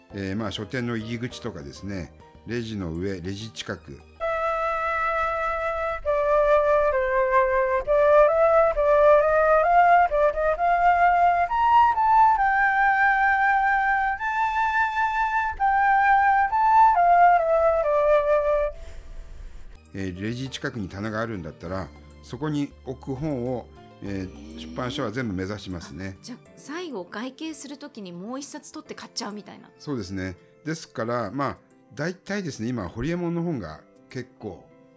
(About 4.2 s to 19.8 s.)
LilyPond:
\new Staff \with { instrumentName = "flute" } { \time 4/4 \tempo 4 = 132 e''1 | d''2 c''2 | d''4 e''4 d''4 dis''4 | f''4 d''8 dis''8 f''2 |
ais''4 a''4 g''2~ | g''2 a''2~ | a''4 g''2 a''4 | f''4 e''4 d''2 | }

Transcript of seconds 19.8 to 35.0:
えーレジ近くに棚があるんだったらそこに置く本を、えー出版社は全部目指しますね。じゃあ最後お会計するときにもう一冊取って買っちゃうみたいな。そうですね。ですから、まあ、大体ですね、今、ホリエモンの本が結構、